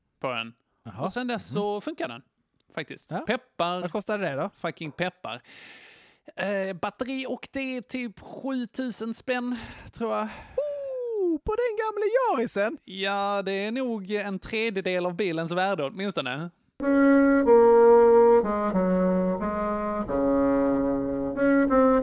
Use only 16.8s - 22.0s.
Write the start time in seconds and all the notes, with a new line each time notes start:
16.80 C#4
17.44 A#3
18.42 G#3
18.72 F#3
19.39 G#3
20.07 C#3
21.34 C#4
21.69 C4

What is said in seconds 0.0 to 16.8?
på den. Jaha. Och sen dess så funkar den. Faktiskt. Ja. Peppar, Vad kostade det då? fucking peppar. Eh, batteri och det är typ 7000 spänn, tror jag. Oh, på den gamla Yarisen! Ja, det är nog en tredjedel av bilens värde åtminstone.